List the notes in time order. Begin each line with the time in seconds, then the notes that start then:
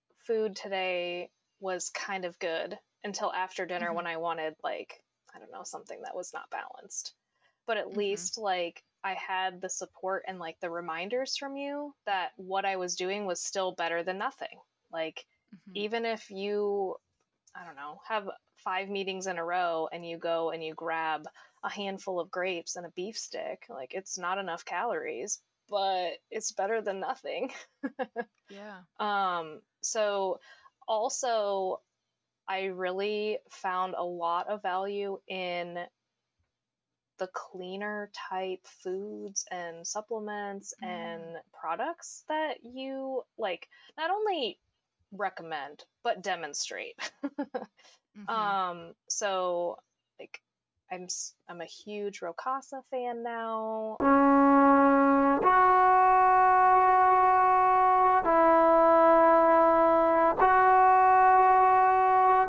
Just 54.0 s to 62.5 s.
54.00 C#4
55.43 F#4
58.24 E4
60.40 F#4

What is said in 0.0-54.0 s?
food today was kind of good until after dinner Mhm. when I wanted like I don't know, something that was not balanced. But at Mhm. least like I had the support and like the reminders from you that what I was doing was still better than nothing. Like Mhm. even if you I don't know, have five meetings in a row and you go and you grab a handful of grapes and a beef stick, like it's not enough calories, but it's better than nothing. Yeah. Um, so also I really found a lot of value in the cleaner type foods and supplements Mm. and products that you like not only recommend but demonstrate. Mhm. Um, so like I'm I'm a huge Rowe Casa fan now.